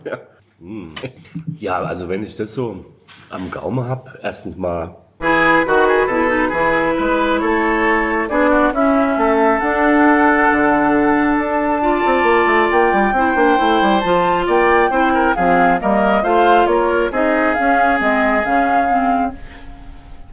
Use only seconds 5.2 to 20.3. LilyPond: <<
  \new Staff \with { instrumentName = "flute" } { \time 4/4 \tempo 4 = 136 b'1~ | b'4 cis''2 d''4 | e''2 fis''2~ | fis''2 a''2~ |
a''4 g''2. | a''4 g''2 f''4 | dis''4 f''4 cis''4 dis''4 | f''4 dis''4 f''2 | }
  \new Staff \with { instrumentName = "oboe" } { \time 4/4 gis'4 fis'8 gis'8 a'4 gis'4 | b'4 a'2 gis'8 fis'8 | e'4 a'2.~ | a'2. d''4~ |
d''2 c''2~ | c''4 d''4 c''8 ais'8 gis'4 | ais'4 c''4 ais'4 gis'4~ | gis'1 | }
  \new Staff \with { instrumentName = "clarinet" } { \time 4/4 e'4 fis'4 e'8 dis'8 e'4~ | e'2. d'4 | cis'2 d'2~ | d'2. f'4~ |
f'2 e'8 d'8 e'4 | f'2 e'4 c'4 | ais4 f'2 dis'4 | cis'4 c'4 cis'4 c'4 | }
  \new Staff \with { instrumentName = "bassoon" } { \time 4/4 e4 dis4 b,4 e4 | gis4 a2 b4 | cis'4 a4 d'2 | d2 d'4. c'8 |
ais8 a8 ais8 g8 c'8 ais8 a8 g8 | f4 ais4 c'4 f4 | g4 a4 ais4 c'4 | cis'4 gis4 cis2 | }
>>